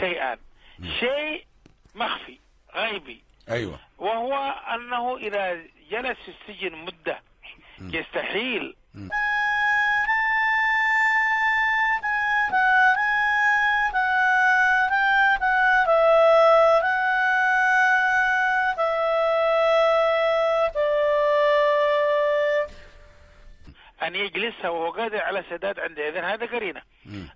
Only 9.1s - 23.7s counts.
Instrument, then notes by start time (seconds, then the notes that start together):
clarinet
9.10 G#5
10.05 A5
12.02 G#5
12.50 F#5
12.94 G#5
13.92 F#5
14.89 G5
15.39 F#5
15.86 E5
16.81 F#5
18.76 E5
20.74 D5